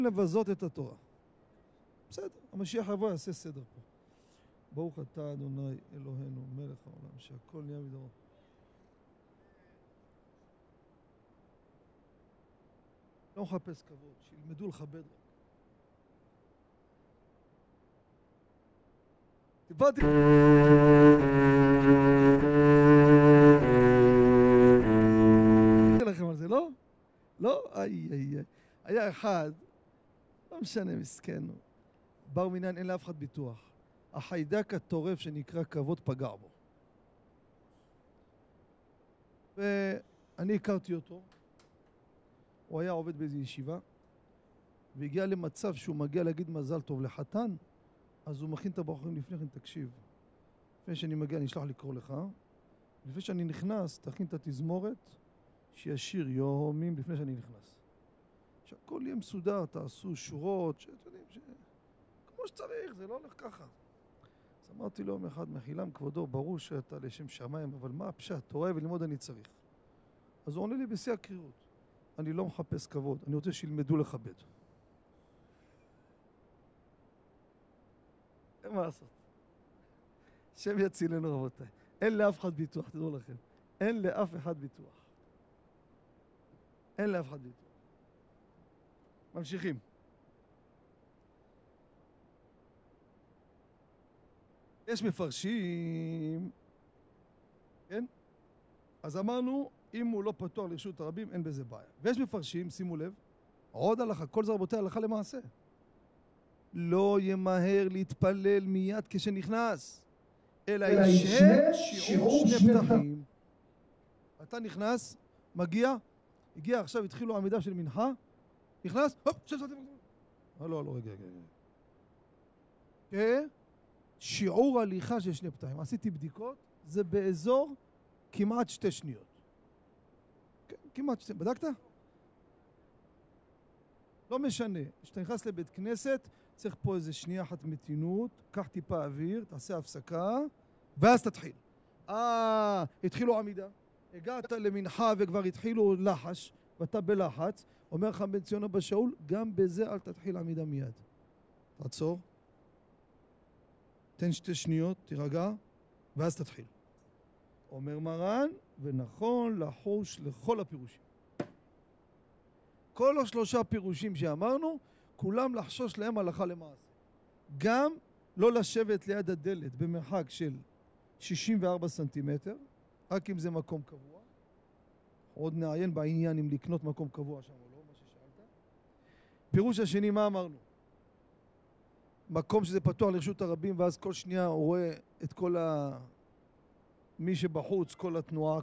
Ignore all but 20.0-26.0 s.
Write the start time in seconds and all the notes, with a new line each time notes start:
20.01 D3
21.19 C#3
22.41 D3
23.61 B2
24.82 A2